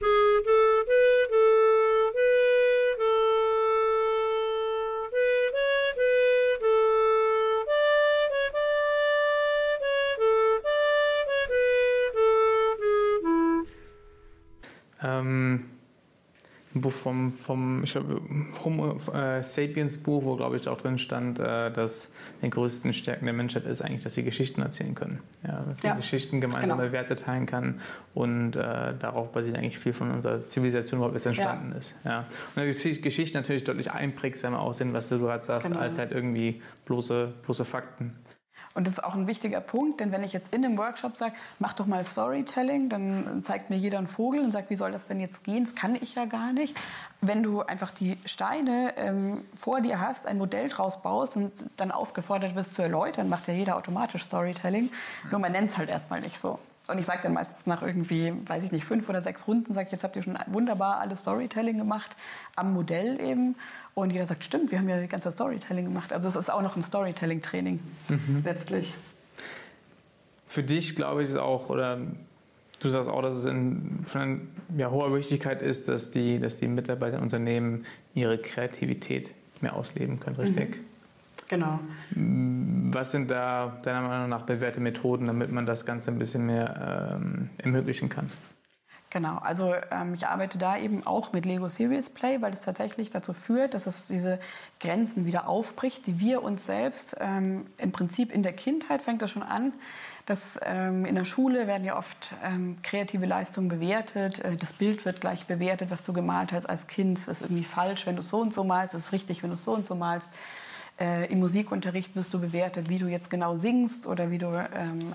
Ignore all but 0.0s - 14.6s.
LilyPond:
\new Staff \with { instrumentName = "clarinet" } { \time 4/4 \tempo 4 = 141 gis'4 a'4 b'4 a'4~ | a'4 b'2 a'4~ | a'1 | b'4 cis''4 b'4. a'8~ |
a'2 d''4. cis''8 | d''2. cis''4 | a'4 d''4. cis''8 b'4~ | b'8 a'4. gis'4 e'4 | }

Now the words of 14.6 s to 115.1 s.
Ähm ein Buch vom, vom ich glaube, Homo äh, Sapiens Buch, wo, glaube ich, auch drin stand, äh, dass die größten Stärken der Menschheit ist eigentlich, dass sie Geschichten erzählen können. Ja, dass ja. man Geschichten gemeinsame genau. Werte teilen kann und äh, darauf basiert eigentlich viel von unserer Zivilisation überhaupt erst entstanden ja. ist. Ja. Und die Geschichten natürlich deutlich einprägsamer aussehen, was du gerade sagst, genau. als halt irgendwie bloße, bloße Fakten. Und das ist auch ein wichtiger Punkt, denn wenn ich jetzt in einem Workshop sage, mach doch mal Storytelling, dann zeigt mir jeder einen Vogel und sagt, wie soll das denn jetzt gehen? Das kann ich ja gar nicht. Wenn du einfach die Steine ähm, vor dir hast, ein Modell draus baust und dann aufgefordert wirst zu erläutern, macht ja jeder automatisch Storytelling. Nur man nennt es halt erstmal nicht so. Und ich sage dann meistens nach irgendwie, weiß ich nicht, fünf oder sechs Runden, sage ich, jetzt habt ihr schon wunderbar alles Storytelling gemacht, am Modell eben. Und jeder sagt, stimmt, wir haben ja die ganze Storytelling gemacht. Also es ist auch noch ein Storytelling-Training mhm. letztlich. Für dich, glaube ich, ist auch, oder du sagst auch, dass es in, von ja, hoher Wichtigkeit ist, dass die, dass die Mitarbeiter in Unternehmen ihre Kreativität mehr ausleben können, richtig? Mhm. Genau. Was sind da deiner Meinung nach bewährte Methoden, damit man das Ganze ein bisschen mehr ähm, ermöglichen kann? Genau, also ähm, ich arbeite da eben auch mit Lego Serious Play, weil es tatsächlich dazu führt, dass es diese Grenzen wieder aufbricht, die wir uns selbst ähm, im Prinzip in der Kindheit fängt das schon an, dass ähm, in der Schule werden ja oft ähm, kreative Leistungen bewertet, äh, das Bild wird gleich bewertet, was du gemalt hast als Kind, das ist irgendwie falsch, wenn du so und so malst, das ist richtig, wenn du so und so malst. Äh, Im Musikunterricht wirst du bewertet, wie du jetzt genau singst oder wie du ähm,